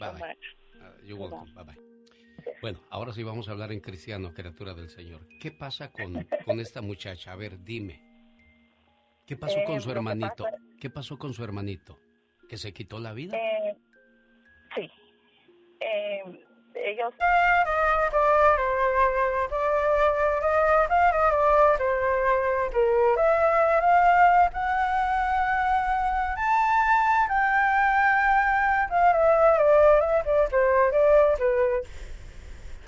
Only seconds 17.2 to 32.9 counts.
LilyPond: \new Staff \with { instrumentName = "flute" } { \time 4/4 \tempo 4 = 131 f''4 dis''4 d''4 c''4~ | c''4 d''2 dis''4 | f''8 dis''8 d''4 c''2 | ais'4 e''4. f''4. |
fis''1 | a''2 g''2~ | g''4. f''8 e''4 d''4 | e''8 d''8 c''4 d''4 b'4 | }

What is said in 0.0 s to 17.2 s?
bye-bye. much Uh, you're welcome. Bye bye. Bueno, ahora sí vamos a hablar en cristiano, criatura del Señor. ¿Qué pasa con, con esta muchacha? A ver, dime. ¿Qué pasó Eh, con su lo que hermanito? pasa- ¿Qué pasó con su hermanito? ¿Que se quitó la vida? Eh, sí. Eh, ellos